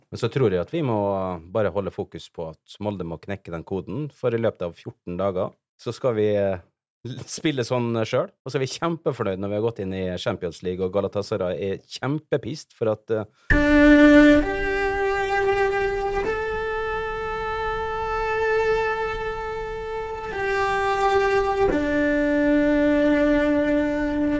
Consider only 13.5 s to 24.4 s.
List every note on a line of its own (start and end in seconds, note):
13.51 14.42 D4
14.42 16.24 G4
16.24 20.31 A4
20.31 21.68 G4
21.71 24.40 D4